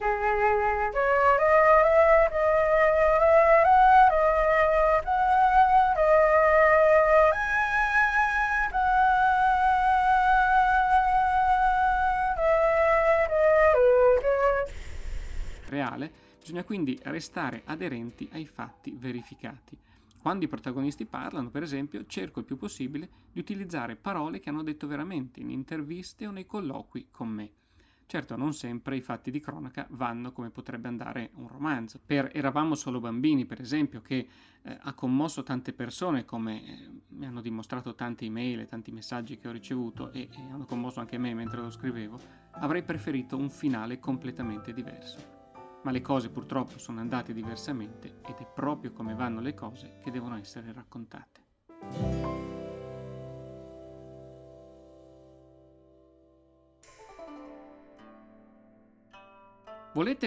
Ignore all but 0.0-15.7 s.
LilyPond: \new Staff \with { instrumentName = "flute" } { \time 4/4 \tempo 4 = 131 gis'2 cis''4 dis''4 | e''4 dis''2 e''4 | fis''4 dis''2 fis''4~ | fis''4 dis''2. |
gis''2. fis''4~ | fis''1~ | fis''2. e''4~ | e''4 dis''4 b'4 cis''4 | }